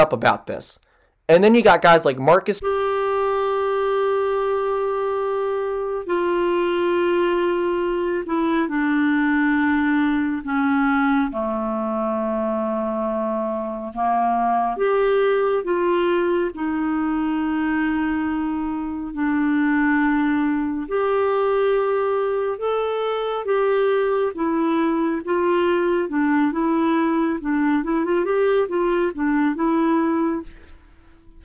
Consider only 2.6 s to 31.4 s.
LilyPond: \new Staff \with { instrumentName = "clarinet" } { \time 4/4 \tempo 4 = 69 g'1 | f'2~ f'8 e'8 d'4~ | d'4 cis'4 a2~ | a4 ais4 g'4 f'4 |
dis'2. d'4~ | d'4 g'2 a'4 | g'4 e'4 f'4 d'8 e'8~ | e'8 d'8 e'16 f'16 g'8 f'8 d'8 e'4 | }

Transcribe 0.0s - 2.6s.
up about this. And then you got guys like Marcus